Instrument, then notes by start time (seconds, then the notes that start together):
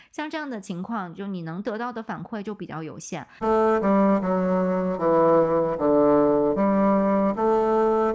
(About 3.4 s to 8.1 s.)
bassoon
3.41 A3
3.81 G3
4.21 F#3
4.98 E3
5.78 D3
6.55 G3
7.35 A3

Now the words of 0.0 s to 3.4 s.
像这样的情况，就你能得到的反馈就比较有限。